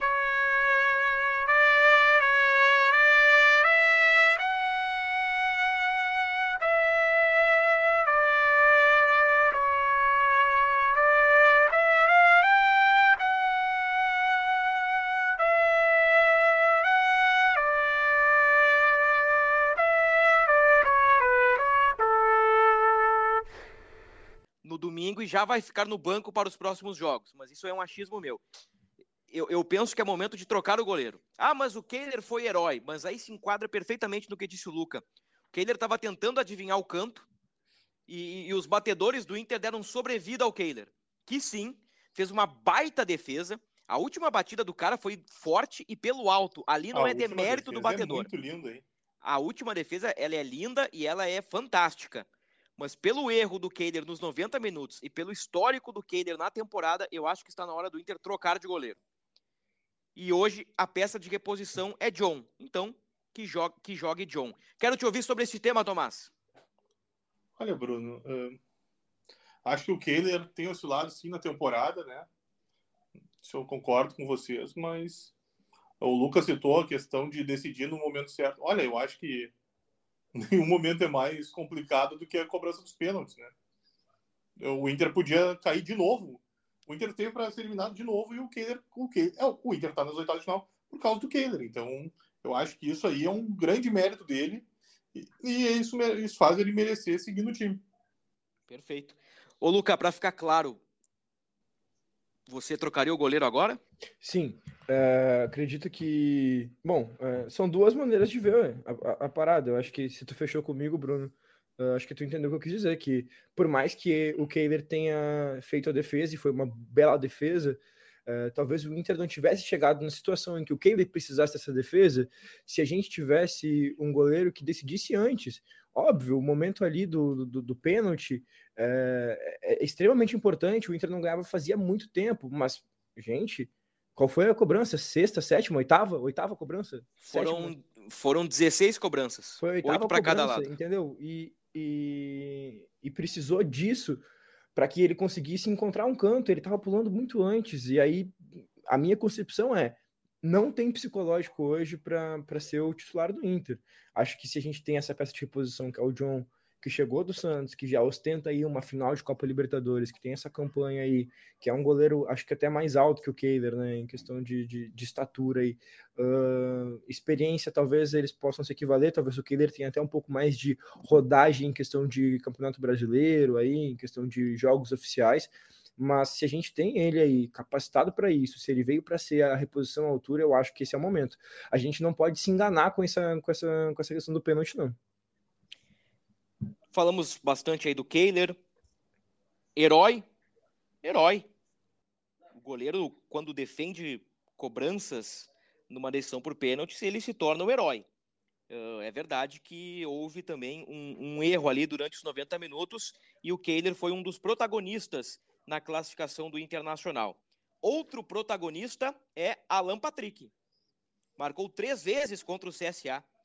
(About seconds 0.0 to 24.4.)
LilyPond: \new Staff \with { instrumentName = "trumpet" } { \time 4/4 \tempo 4 = 82 cis''2 d''4 cis''4 | d''4 e''4 fis''2~ | fis''4 e''2 d''4~ | d''4 cis''2 d''4 |
e''8 f''8 g''4 fis''2~ | fis''4 e''2 fis''4 | d''2. e''4 | d''8 cis''8 b'8 cis''8 a'2 | }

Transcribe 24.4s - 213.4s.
no domingo e já vai ficar no banco para os próximos jogos. Mas isso é um achismo meu. Eu, eu penso que é momento de trocar o goleiro. Ah, mas o Kehler foi herói. Mas aí se enquadra perfeitamente no que disse o Luca. O Kehler estava tentando adivinhar o canto e, e os batedores do Inter deram sobrevida ao Kehler, que sim, fez uma baita defesa. A última batida do cara foi forte e pelo alto. Ali não A é última demérito do defesa batedor. É muito lindo, hein? A última defesa, ela é linda e ela é fantástica. Mas pelo erro do Kehler nos 90 minutos e pelo histórico do Kehler na temporada, eu acho que está na hora do Inter trocar de goleiro. E hoje a peça de reposição é John. Então, que jogue, que jogue John. Quero te ouvir sobre esse tema, Tomás. Olha, Bruno, uh, acho que o Kehler tem oscilado sim na temporada, né? Se eu concordo com vocês, mas o Lucas citou a questão de decidir no momento certo. Olha, eu acho que nenhum momento é mais complicado do que a cobrança dos pênaltis, né? O Inter podia cair de novo. O Inter teve para ser eliminado de novo e o Kehler, o, Kehler, é, o Inter está nas oitavas de final por causa do Kehler. Então, eu acho que isso aí é um grande mérito dele e, e isso, isso faz ele merecer seguir no time. Perfeito. Ô, Luca, para ficar claro, você trocaria o goleiro agora? Sim, é, acredito que. Bom, é, são duas maneiras de ver a, a, a, parada. Eu acho que se tu fechou comigo, Bruno, acho que tu entendeu o que eu quis dizer. Que por mais que o Kehler tenha feito a defesa e foi uma bela defesa, é, talvez o Inter não tivesse chegado na situação em que o Kehler precisasse dessa defesa se a gente tivesse um goleiro que decidisse antes. Óbvio, o momento ali do, do, do pênalti é, é, extremamente importante. O Inter não ganhava fazia muito tempo, mas, gente, qual foi a cobrança? Sexta, sétima, oitava? Oitava cobrança? Foram, Foram 16 cobranças. Foi oito para cada lado. Entendeu? E, e, e precisou disso para que ele conseguisse encontrar um canto. Ele estava pulando muito antes. E aí, a minha concepção é: não tem psicológico hoje para ser o titular do Inter. Acho que se a gente tem essa peça de reposição, que é o John, que chegou do Santos, que já ostenta aí uma final de Copa Libertadores, que tem essa campanha aí, que é um goleiro, acho que até mais alto que o Keiler, né, em questão de, de, de estatura aí, uh, experiência, talvez eles possam se equivaler, talvez o Keiler tenha até um pouco mais de rodagem em questão de Campeonato Brasileiro aí, em questão de jogos oficiais, mas se a gente tem ele aí capacitado para isso, se ele veio para ser a reposição à altura, eu acho que esse é o momento. A gente não pode se enganar com essa, com essa, com essa questão do pênalti, não. Falamos bastante aí do Kehler. Herói. Herói. O goleiro, quando defende cobranças numa decisão por pênaltis, ele se torna o herói. Uh, é verdade que houve também um, um, erro ali durante os 90 minutos e o Kehler foi um dos protagonistas na classificação do Internacional. Outro protagonista é Alan Patrick. Marcou três vezes contra o CSA,